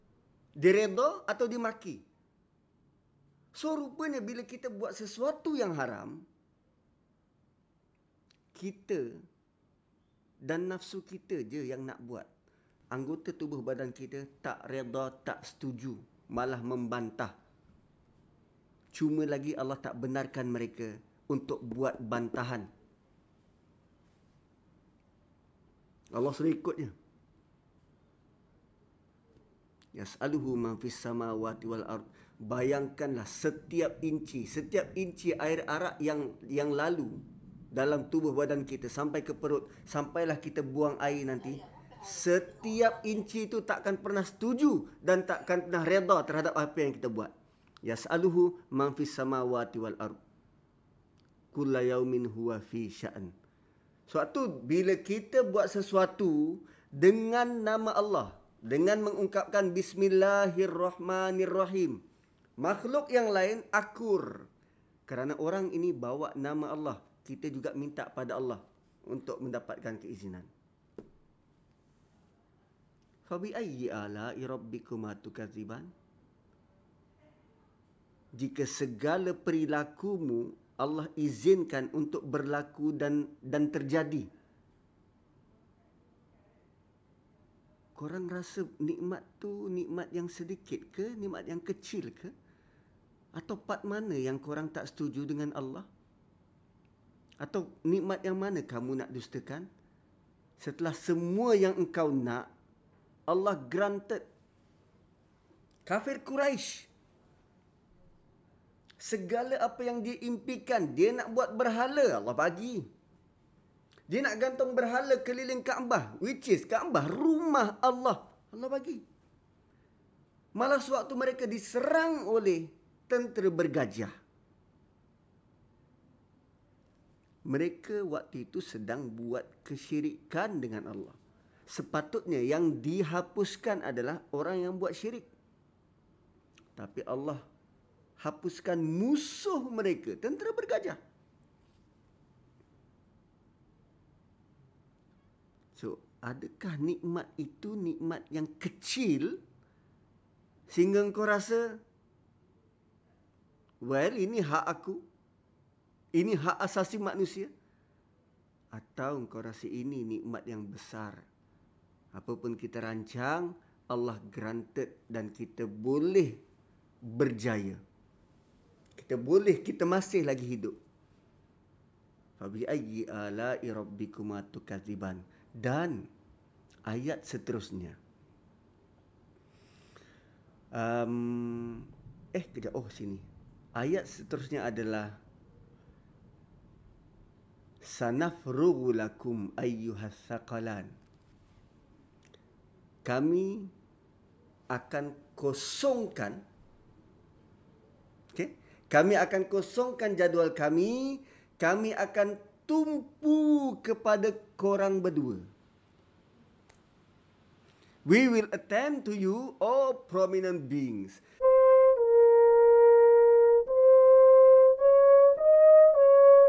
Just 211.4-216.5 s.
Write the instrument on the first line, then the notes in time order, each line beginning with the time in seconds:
horn
211.40 C5
211.96 A#4
213.66 C5
214.78 C#5
215.37 D#5
215.94 C#5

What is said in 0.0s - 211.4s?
Direda atau dimaki? So rupanya bila kita buat sesuatu yang haram, kita dan nafsu kita je yang nak buat. Anggota tubuh badan kita tak reda, tak setuju, malah membantah. Cuma lagi Allah tak benarkan mereka untuk buat bantahan. Allah suruh ikut je. Yas'aluhu man fis samawati wal ard. Bayangkanlah setiap inci, setiap inci air arak yang yang lalu dalam tubuh badan kita sampai ke perut, sampailah kita buang air nanti. Setiap inci itu takkan pernah setuju dan takkan pernah reda terhadap apa yang kita buat. Yas'aluhu man fis samawati wal ard kulla yaumin huwa fi sya'n. Suatu bila kita buat sesuatu dengan nama Allah, dengan mengungkapkan bismillahirrahmanirrahim, makhluk yang lain akur. Kerana orang ini bawa nama Allah, kita juga minta pada Allah untuk mendapatkan keizinan. Fabi ayyi ala'i rabbikuma tukadziban? Jika segala perilakumu Allah izinkan untuk berlaku dan dan terjadi. Korang rasa nikmat tu nikmat yang sedikit ke, nikmat yang kecil ke? Atau part mana yang korang tak setuju dengan Allah? Atau nikmat yang mana kamu nak dustakan? Setelah semua yang engkau nak, Allah granted. Kafir Quraisy segala apa yang dia impikan, dia nak buat berhala, Allah bagi. Dia nak gantung berhala keliling Kaabah, which is Kaabah, rumah Allah, Allah bagi. Malah sewaktu mereka diserang oleh tentera bergajah. Mereka waktu itu sedang buat kesyirikan dengan Allah. Sepatutnya yang dihapuskan adalah orang yang buat syirik. Tapi Allah hapuskan musuh mereka, tentera bergajah. So, adakah nikmat itu nikmat yang kecil sehingga kau rasa well ini hak aku ini hak asasi manusia. Atau kau rasa ini nikmat yang besar? Apapun kita rancang Allah granted dan kita boleh berjaya. Kita boleh kita masih lagi hidup. Fabi ayyi ala'i rabbikuma tukadziban. Dan ayat seterusnya. Um, eh kejap oh sini. Ayat seterusnya adalah sanafrughu lakum ayyuhas saqalan kami akan kosongkan okey kami akan kosongkan jadual kami. Kami akan tumpu kepada korang berdua. We will attend to you, all prominent beings.